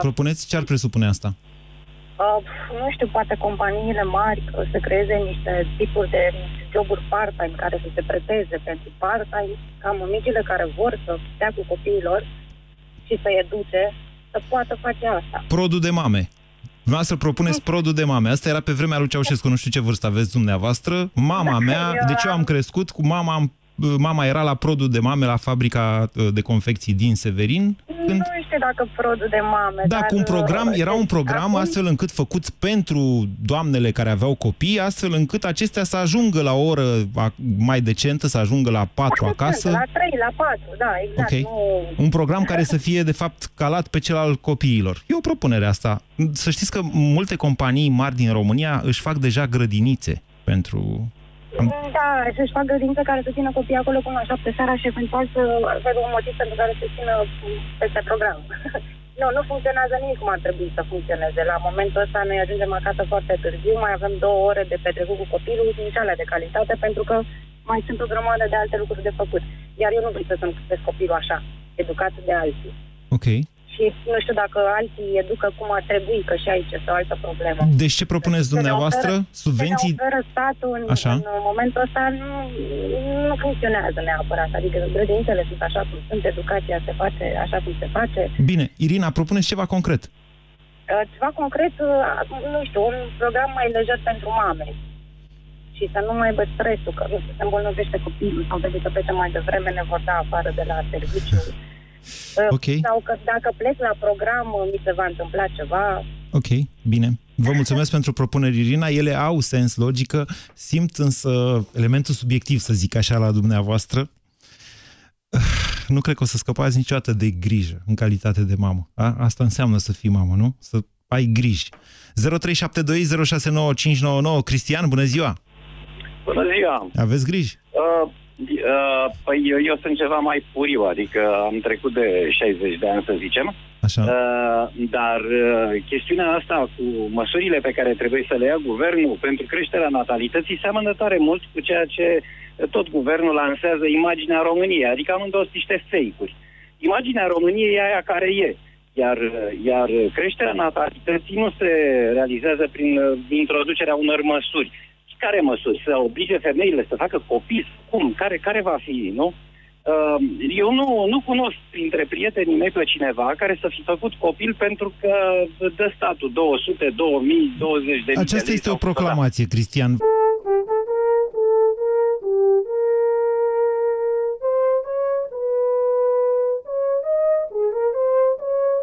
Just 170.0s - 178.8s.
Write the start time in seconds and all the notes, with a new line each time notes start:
170.00 A4
170.44 G4
170.67 A4
170.87 A#4
171.33 A4
171.77 A#4
172.22 G4
172.65 A#4
174.40 C5
174.83 C#5
175.31 B4
176.65 C#5
177.03 D#5
177.50 G#4
177.72 A#4
177.93 C5
178.38 C#5